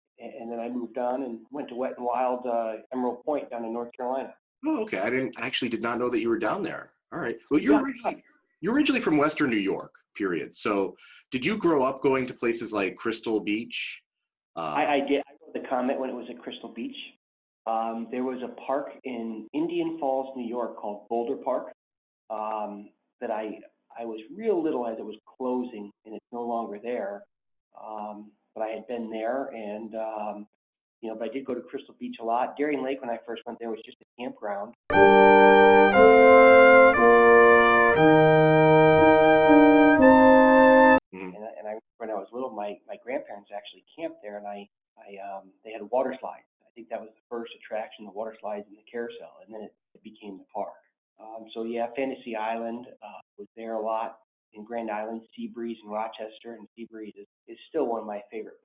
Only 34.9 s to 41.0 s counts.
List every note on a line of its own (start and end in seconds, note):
34.90 35.96 G3
34.90 35.92 D4
34.90 35.91 A#4
34.90 35.93 G5
35.91 36.96 A3
35.91 36.96 C4
35.91 36.93 C5
35.91 36.93 F5
36.93 37.95 A#3
36.93 37.96 F4
36.93 39.99 A#4
36.93 37.95 D5
37.95 38.97 D#3
37.95 40.98 D#4
37.95 39.99 G5
38.97 39.46 D#4
39.46 39.97 D4
39.97 40.98 C4
39.97 40.98 C5
39.97 40.98 A5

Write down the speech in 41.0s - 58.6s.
Mm-hmm. And, and I when I was little, my my grandparents actually camped there, and I I um, they had a water slides. I think that was the first attraction, the water slides and the carousel, and then it, it became the park. Um, so yeah, Fantasy Island uh, was there a lot in Grand Island, Seabreeze in Rochester, and Seabreeze is, is still one of my favorite